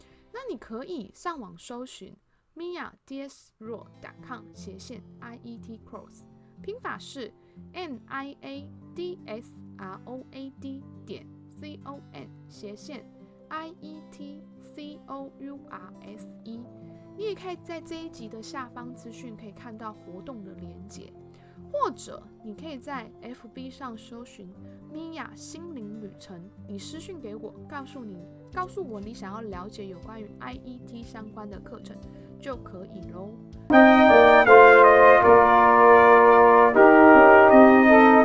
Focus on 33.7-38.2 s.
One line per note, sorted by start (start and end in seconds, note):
33.70 34.09 C4
33.70 34.46 D#4
33.70 34.06 D#5
33.70 34.45 G5
34.06 34.45 A#3
34.06 34.44 D5
34.45 35.21 A3
34.45 36.73 F4
34.45 35.20 C5
34.45 34.83 F5
34.83 35.21 D#5
35.20 36.75 A#3
35.20 36.71 A#4
35.20 36.75 D5
36.71 38.25 D#4
36.71 37.13 D#4
36.71 37.85 G4
36.71 37.50 A#4
37.14 37.51 C#4
37.50 38.25 C4
37.50 38.25 D#5
37.87 38.25 A4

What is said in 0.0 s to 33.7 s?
那你可以上网搜寻 mia d s r o com 斜线 i e t cross，拼法是 n i a d s r o a d 点 c o n 斜线 i e t c o u r s e。你也可以在这一集的下方资讯可以看到活动的连接，或者你可以在 FB 上搜寻 米娅心灵旅程，你私讯给我，告诉你 告诉我你想要了解有关于 IET 相关的课程 就可以喽。